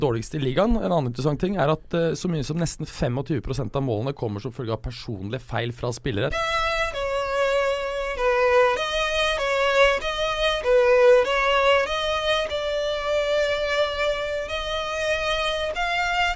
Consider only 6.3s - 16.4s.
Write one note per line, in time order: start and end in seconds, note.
6.31 6.93 E5
6.93 8.17 C#5
8.17 8.76 B4
8.76 9.38 D#5
9.38 9.99 C#5
10.01 10.62 D#5
10.63 11.24 B4
11.24 11.85 C#5
11.85 12.47 D#5
12.49 14.48 D5
14.48 15.72 D#5
15.75 16.35 F5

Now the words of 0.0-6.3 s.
dårligste i ligaen. En annen interessant ting er at eh, så mye som nesten 25% av målene kommer som følge av personlige feil fra spillere.